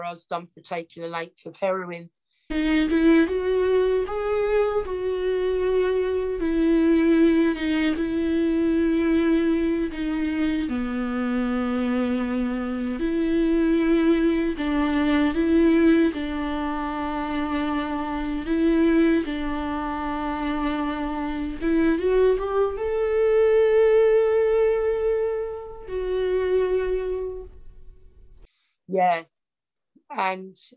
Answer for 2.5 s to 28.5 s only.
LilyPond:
\new Staff \with { instrumentName = "viola" } { \time 4/4 \tempo 4 = 77 dis'8 e'8 fis'4 gis'4 fis'4~ | fis'4 e'4. dis'8 e'4~ | e'4. dis'4 b4.~ | b4. e'2 d'8~ |
d'8 e'4 d'2~ d'8~ | d'8 e'4 d'2~ d'8~ | d'8 e'8 fis'8 g'8 a'2~ | a'2 fis'2 | }